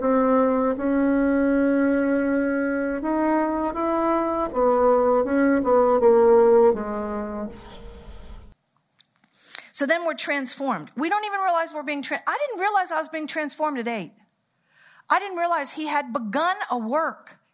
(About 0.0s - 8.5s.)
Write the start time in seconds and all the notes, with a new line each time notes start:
0.00 C4
0.77 C#4
3.02 D#4
3.74 E4
4.52 B3
5.24 C#4
5.63 B3
6.00 A#3
6.73 G#3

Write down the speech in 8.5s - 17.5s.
So then we're transformed. We don't even realize we're being, I didn't realize I was being transformed at eight. I didn't realize he had begun a work